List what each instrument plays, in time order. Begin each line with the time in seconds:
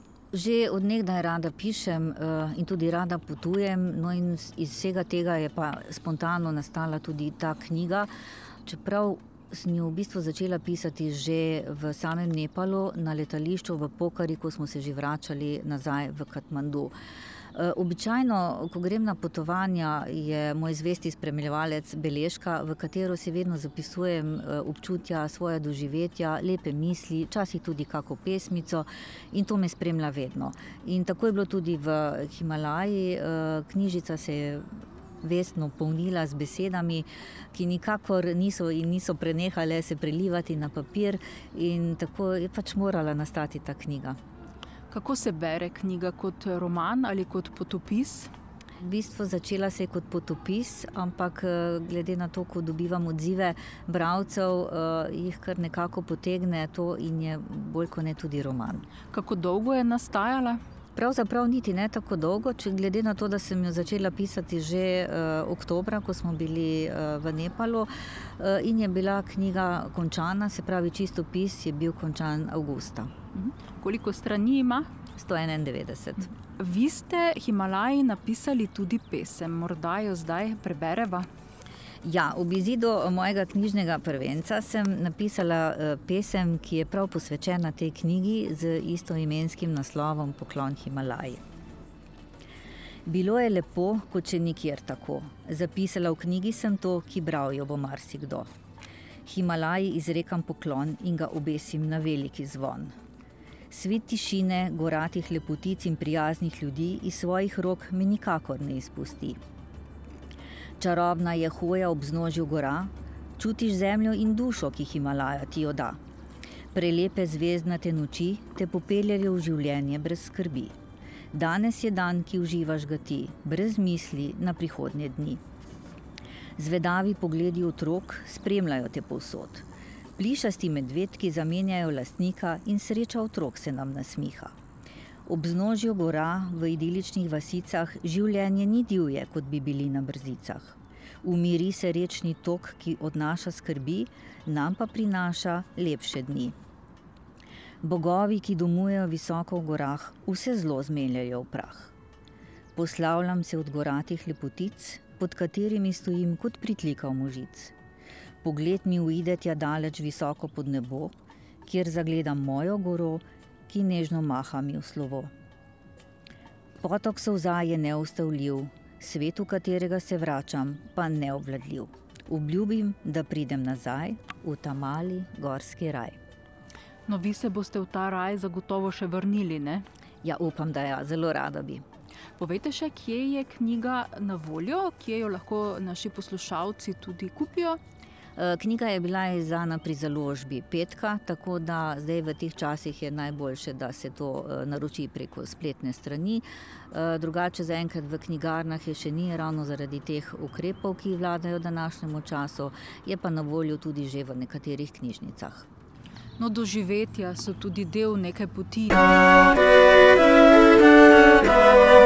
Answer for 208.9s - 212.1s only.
208.90 bassoon F#3, cello C#4, viola C#5, clarinet F#5
209.53 bassoon B3, cello F#4, viola B4, clarinet D5
210.16 bassoon C#4, cello E4, clarinet E5
210.51 viola A4
210.78 bassoon D4, cello D4, clarinet F#5
211.11 cello C#4
211.41 bassoon G#3, viola B4, clarinet E5
211.47 cello B3
211.75 clarinet D5